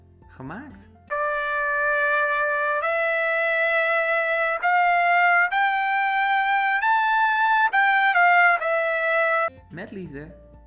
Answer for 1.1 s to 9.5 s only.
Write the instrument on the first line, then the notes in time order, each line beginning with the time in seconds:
trumpet
1.10 D5
2.82 E5
4.62 F5
5.51 G5
6.81 A5
7.72 G5
8.14 F5
8.60 E5